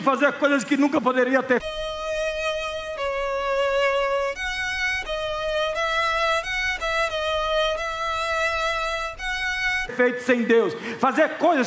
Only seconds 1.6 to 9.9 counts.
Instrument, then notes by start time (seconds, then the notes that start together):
violin
1.60 D#5
2.97 C#5
4.35 F#5
5.05 D#5
5.75 E5
6.43 F#5
6.80 E5
7.09 D#5
7.77 E5
9.18 F#5